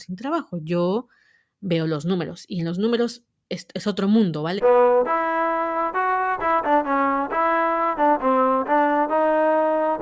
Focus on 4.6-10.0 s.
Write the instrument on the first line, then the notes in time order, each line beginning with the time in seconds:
trombone
4.61 B3
5.05 E4
5.94 F#4
6.40 E4
6.64 D4
6.84 C#4
7.31 E4
7.97 D4
8.20 C4
8.66 D4
9.09 D#4